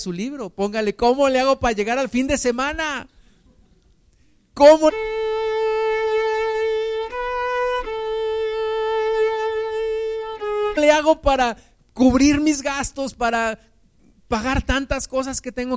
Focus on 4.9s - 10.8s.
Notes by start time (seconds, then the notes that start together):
4.90 A4
7.11 B4
7.84 A4
10.38 G#4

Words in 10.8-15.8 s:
le hago para cubrir mis gastos, para pagar tantas cosas que tengo